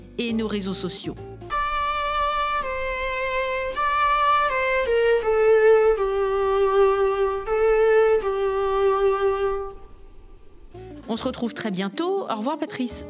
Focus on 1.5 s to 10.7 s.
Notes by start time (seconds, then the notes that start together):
1.50 D5
2.62 C5
3.75 D5
4.49 C5
4.86 A#4
5.22 A4
5.97 G4
7.46 A4
8.22 G4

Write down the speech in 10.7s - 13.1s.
On se retrouve très bientôt. Au revoir Patrice.